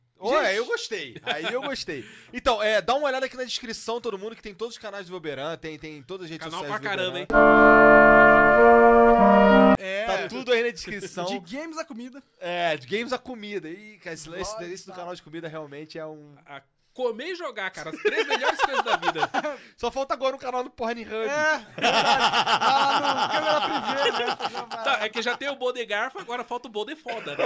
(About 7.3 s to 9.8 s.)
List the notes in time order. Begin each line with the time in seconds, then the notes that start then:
7.30 D3 A3 F4 D5
8.54 A#3
9.14 G3 A#4 D#5
9.49 C4